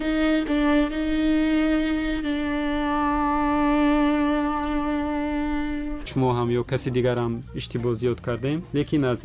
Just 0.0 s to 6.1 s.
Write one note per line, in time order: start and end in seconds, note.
0.00 0.45 D#4
0.47 0.90 D4
0.90 2.23 D#4
2.23 6.03 D4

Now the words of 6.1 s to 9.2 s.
шумо ҳам ё каси дигарам иштибоҳ зиёд кардем. Лекин аз